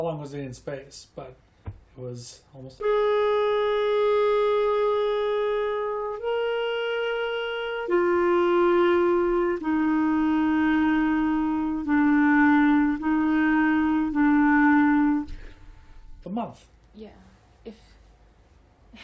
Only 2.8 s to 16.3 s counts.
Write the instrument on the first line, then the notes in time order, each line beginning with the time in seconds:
clarinet
2.80 G#4
6.19 A#4
7.88 F4
9.60 D#4
11.85 D4
12.99 D#4
14.12 D4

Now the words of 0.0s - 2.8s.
long was he in space? But it was almost